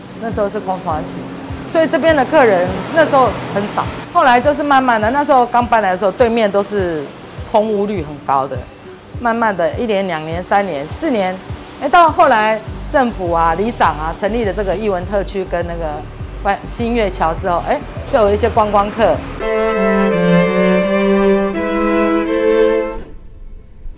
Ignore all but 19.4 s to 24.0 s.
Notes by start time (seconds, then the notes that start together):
19.40 A3 A4 C5 E5
19.76 G3
20.11 F3 D5
20.46 F#3
20.83 G3 G4
21.52 G#3 E4 B4 E5
22.26 A3 A4 C5